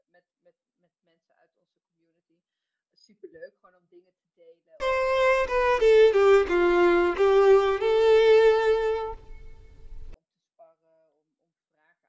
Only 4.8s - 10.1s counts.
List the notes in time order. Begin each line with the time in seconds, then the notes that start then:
4.80 C5
5.47 B4
5.80 A4
6.13 G4
6.48 F4
7.17 G4
7.80 A4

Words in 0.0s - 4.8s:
met, met, met mensen uit onze community. Super leuk, gewoon om dingen te delen,